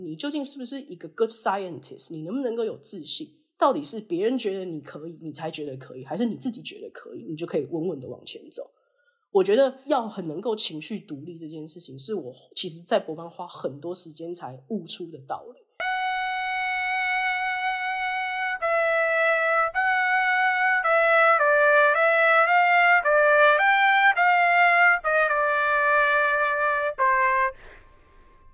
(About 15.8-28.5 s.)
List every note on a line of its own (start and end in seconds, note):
15.80 18.58 F#5
18.60 19.71 E5
19.74 20.83 F#5
20.83 21.39 E5
21.39 21.94 D5
21.95 22.47 E5
22.47 23.02 F5
23.04 23.58 D5
23.58 24.14 G5
24.16 24.99 F5
25.03 25.28 D#5
25.28 26.95 D5
26.98 27.54 C5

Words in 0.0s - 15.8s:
你究竟是不是一个 good scientist？你能不能够有自信？到底是别人觉得你可以，你才觉得可以，还是你自己觉得可以，你就可以稳稳的往前走？我觉得要很能够情绪独立这件事情，是我其实在博班花很多时间才悟出的道理。